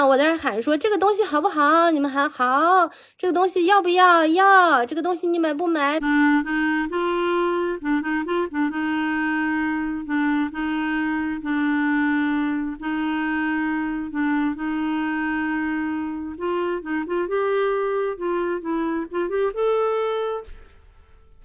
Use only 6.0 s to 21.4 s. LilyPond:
\new Staff \with { instrumentName = "clarinet" } { \time 4/4 \tempo 4 = 133 d'4 dis'4 f'2 | d'8 dis'8 f'8 d'8 dis'2~ | dis'4 d'4 dis'2 | d'2. dis'4~ |
dis'2 d'4 dis'4~ | dis'2. f'4 | dis'8 f'8 g'2 f'4 | e'4 f'8 g'8 a'2 | }